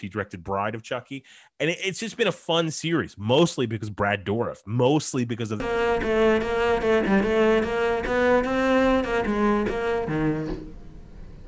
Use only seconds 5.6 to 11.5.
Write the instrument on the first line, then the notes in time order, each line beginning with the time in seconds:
cello
5.60 A#3
6.03 A3
6.41 A#3
6.81 A3
7.06 G3
7.23 A3
7.63 A#3
8.06 B3
8.44 C4
9.04 A#3
9.25 G#3
9.68 A#3
10.07 D#3